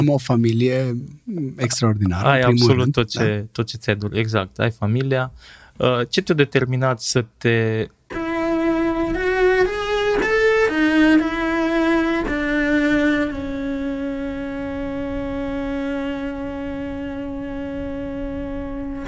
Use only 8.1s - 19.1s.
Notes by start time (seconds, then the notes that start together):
8.13 E4
9.14 F#4
9.65 G#4
10.22 A4
10.68 D#4
11.19 E4
12.28 D4
13.31 C#4